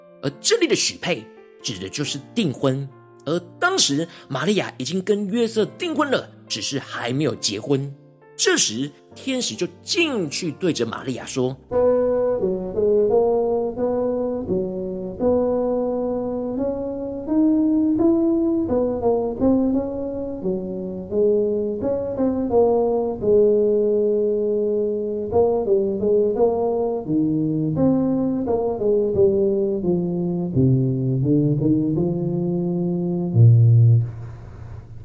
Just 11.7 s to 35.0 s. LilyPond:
\new Staff \with { instrumentName = "tuba" } { \time 4/4 \tempo 4 = 86 b4 fis8 gis8 ais4 b4 | fis4 b2 cis'4 | dis'4 e'4 b8 ais8 c'8 cis'8~ | cis'8 fis4 gis4 cis'8 c'8 ais8~ |
ais8 gis2. ais8 | g8 gis8 ais4 dis4 c'4 | ais8 gis8 g4 f4 c4 | d8 dis8 f2 ais,4 | }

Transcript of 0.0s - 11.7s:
而这里的许配指的就是订婚，而当时玛利亚已经跟约瑟订婚了，只是还没有结婚。这时天使就进去对着玛利亚说